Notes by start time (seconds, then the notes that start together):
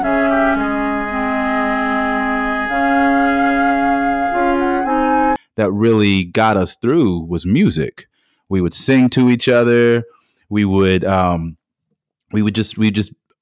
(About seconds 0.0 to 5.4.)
0.00 C#3 C#4 G#4 E5
0.29 G4
0.54 G#3 G#4 D#5
1.10 C4
2.68 C#3 C#4 F5
4.31 C#4 F4
4.58 F#5
4.84 C4 D#4 G#5